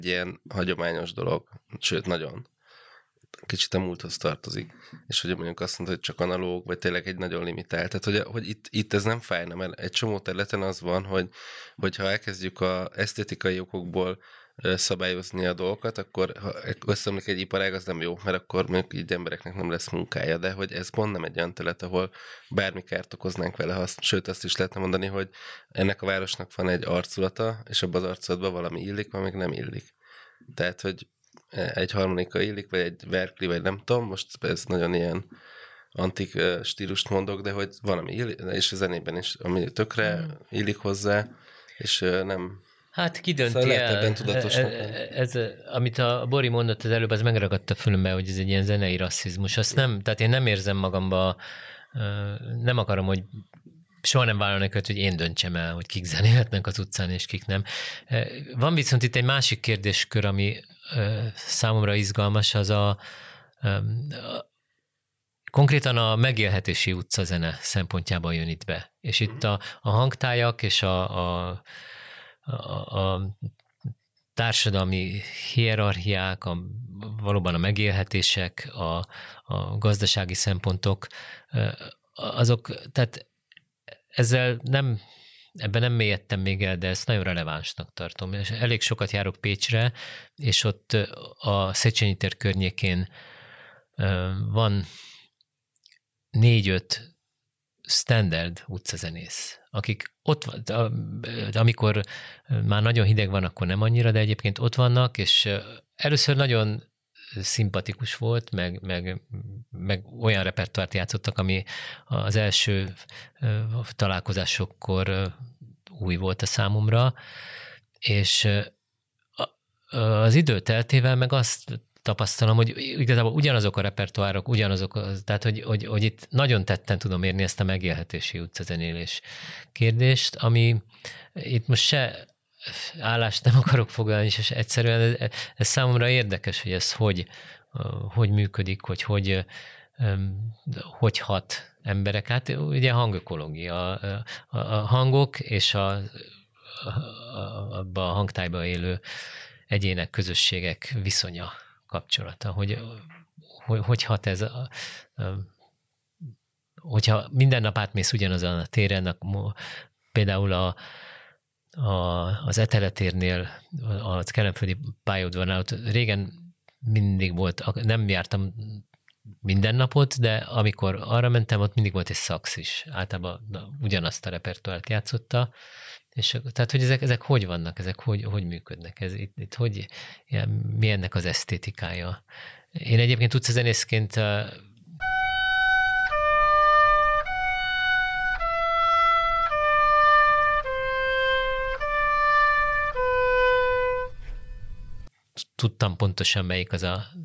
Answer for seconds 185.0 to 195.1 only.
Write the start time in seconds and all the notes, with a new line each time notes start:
185.00 F#5
186.10 D5
187.25 F#5
188.39 E5
189.50 D5
190.64 C5
191.80 D5
192.95 B4